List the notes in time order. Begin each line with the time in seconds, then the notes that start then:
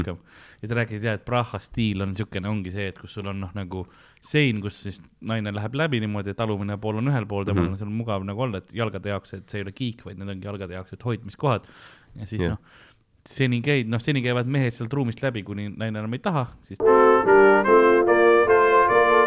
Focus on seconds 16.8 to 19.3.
16.80 A3 C4 F#4 A4
17.24 G3 D4 G4 A#4
17.64 A3 C4 F4 C5
18.05 A#3 D5
18.45 A3 F4 A4 C5
18.69 C5
18.88 A#3 A#4 D5
19.09 A4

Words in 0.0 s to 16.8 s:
rohkem. ja ta rääkis ja, et Praha stiil on niisugune, ongi see, et kus sul on noh, nagu sein, kus siis naine läheb läbi niimoodi, et alumine pool on ühel pool, temal Mhm. on seal mugav nagu olla, et jalgade jaoks, et see ei ole kiik, vaid need ongi jalgade jaoks, et hoidmiskohad. ja siis Jah. noh, seni käid, noh, seni käivad mehed sealt ruumist läbi, kuni naine enam ei taha, siis